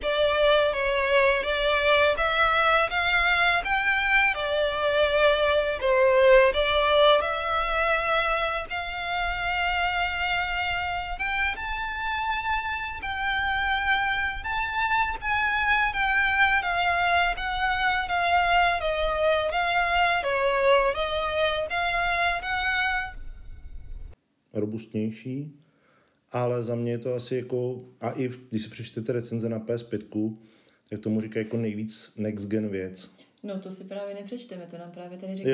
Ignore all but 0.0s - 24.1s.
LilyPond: \new Staff \with { instrumentName = "violin" } { \time 4/4 \tempo 4 = 83 d''4 cis''4 d''4 e''4 | f''4 g''4 d''2 | c''4 d''4 e''2 | f''2.~ f''8 g''8 |
a''2 g''2 | a''4 gis''4 g''4 f''4 | fis''4 f''4 dis''4 f''4 | cis''4 dis''4 f''4 fis''4 | }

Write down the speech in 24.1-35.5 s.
robustnější, ale za mě je to asi jako, a i když si přečtete recenze na PS5, tak tomu říká jako nejvíc next gen věc. No to si právě nepřečteme, to nám právě tady říkáš.